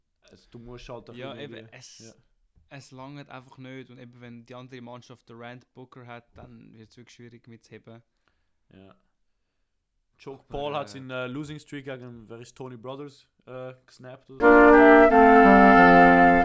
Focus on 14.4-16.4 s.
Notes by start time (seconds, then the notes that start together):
14.40 A#3 D4 F4 D5
14.72 G4 E5
15.08 A3 C4 A4 F5
15.42 G3
15.75 F3